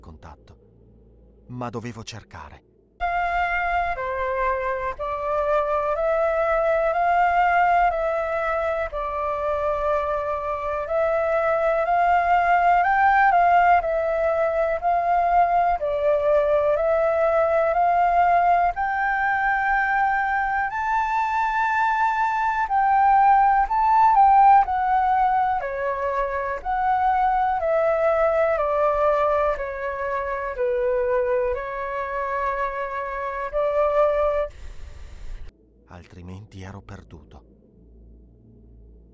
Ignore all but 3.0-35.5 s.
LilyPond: \new Staff \with { instrumentName = "flute" } { \time 4/4 \tempo 4 = 61 f''4 c''4 d''4 e''4 | f''4 e''4 d''2 | e''4 f''4 g''8 f''8 e''4 | f''4 d''4 e''4 f''4 |
g''2 a''2 | g''4 a''8 g''8 fis''4 cis''4 | fis''4 e''4 d''4 cis''4 | b'4 cis''2 d''4 | }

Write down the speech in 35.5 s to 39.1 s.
altrimenti ero perduto.